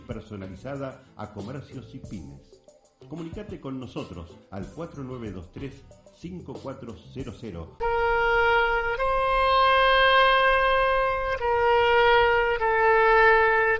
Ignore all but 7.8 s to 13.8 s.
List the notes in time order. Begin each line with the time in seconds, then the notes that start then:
7.80 A#4
8.97 C5
11.39 A#4
12.59 A4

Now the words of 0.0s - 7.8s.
personalizada a comercios y pymes. Comunicate con nosotros al 4923 5400